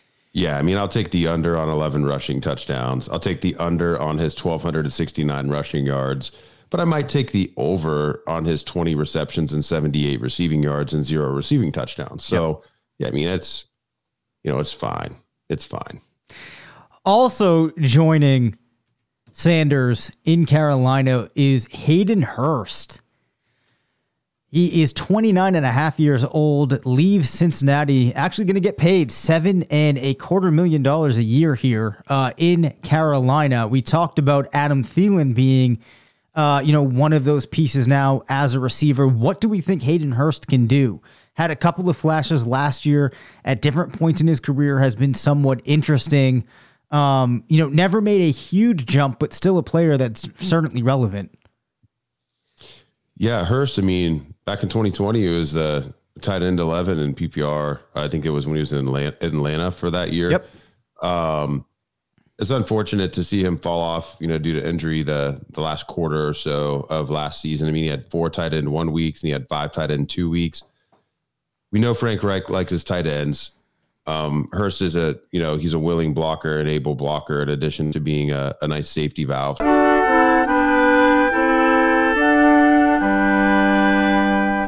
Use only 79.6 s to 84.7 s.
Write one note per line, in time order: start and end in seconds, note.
79.60 80.02 D4
79.60 80.06 F#4
79.60 80.47 A4
79.60 80.46 F#5
80.06 80.46 C4
80.06 80.45 E4
80.45 81.31 B3
80.45 81.29 D4
80.45 81.31 B4
80.45 82.15 G5
81.30 82.14 C4
81.30 82.15 E4
81.30 83.00 A4
82.14 82.99 D4
82.14 84.67 D4
82.14 82.99 F#5
82.99 84.67 G3
82.99 84.67 B4
82.99 84.67 G5